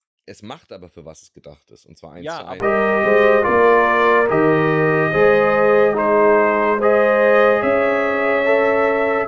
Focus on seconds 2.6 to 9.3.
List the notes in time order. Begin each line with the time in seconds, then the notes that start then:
2.60 G3 G4 A#4 D#5
3.03 G#3 C5
3.42 A#3 F4 A#4 D5
4.28 D#3 G4 D#5
5.11 G#3 G#4 C5
5.94 D#4 G#4 C5
6.77 G#4 C5 D#5
7.60 C#4 C#5 E5
8.45 A4